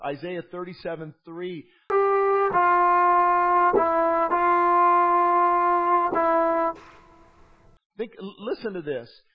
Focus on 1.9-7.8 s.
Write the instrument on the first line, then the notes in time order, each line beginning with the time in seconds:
trombone
1.90 G4
2.53 F4
3.76 E4
4.30 F4
6.14 E4